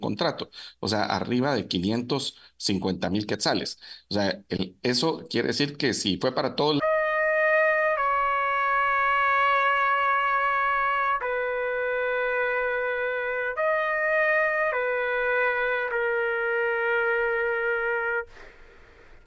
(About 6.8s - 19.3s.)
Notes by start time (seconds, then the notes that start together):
6.80 D#5
7.97 C#5
11.21 B4
13.56 D#5
14.72 B4
15.91 A#4